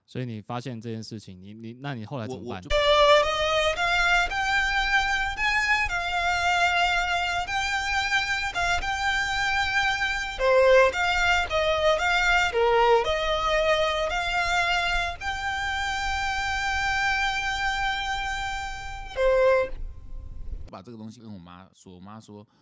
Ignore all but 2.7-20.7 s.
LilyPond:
\new Staff \with { instrumentName = "violin" } { \time 4/4 \tempo 4 = 113 d''4 dis''4 f''4 g''4~ | g''4 gis''4 f''2~ | f''4 g''2 f''8 g''8~ | g''2~ g''8 c''4 f''8~ |
f''8 dis''4 f''4 ais'4 dis''8~ | dis''4. f''2 g''8~ | g''1~ | g''2. c''4 | }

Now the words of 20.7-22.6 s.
把这个东西跟我妈说，我妈说